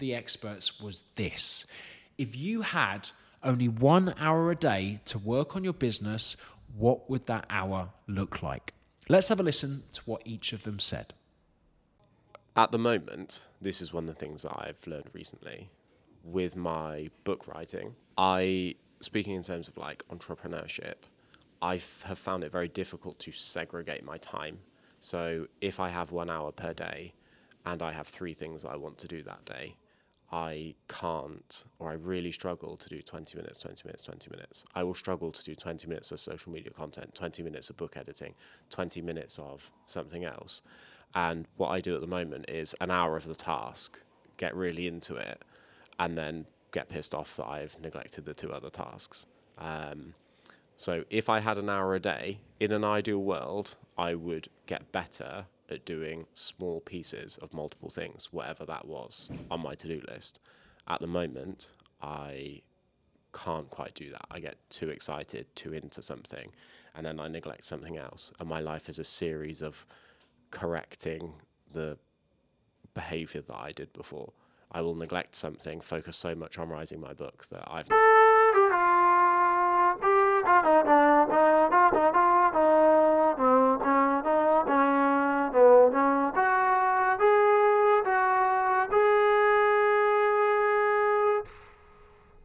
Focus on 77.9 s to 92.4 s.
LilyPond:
\new Staff \with { instrumentName = "trombone" } { \time 4/4 \tempo 4 = 142 a'4. g'8 f'2~ | f'4 g'4 f'8 dis'8 d'4 | dis'4 f'8 dis'8 f'4 dis'4~ | dis'4 c'4 cis'4 dis'4 |
cis'2 b4 cis'4 | fis'2 gis'2 | fis'2 gis'2~ | gis'1 | }